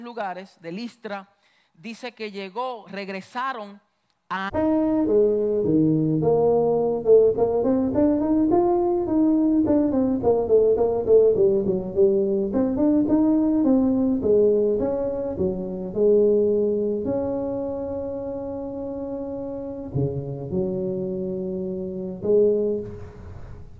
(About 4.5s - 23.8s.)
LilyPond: \new Staff \with { instrumentName = "tuba" } { \time 4/4 \tempo 4 = 105 dis'4 gis4 dis4 ais4~ | ais8 a8 ais8 c'8 d'8 dis'8 f'4 | dis'4 d'8 c'8 ais8 a8 ais8 a8 | g8 fis8 g4 c'8 d'8 dis'4 |
c'4 gis4 cis'4 fis4 | gis2 cis'2~ | cis'2. cis4 | fis2. gis4 | }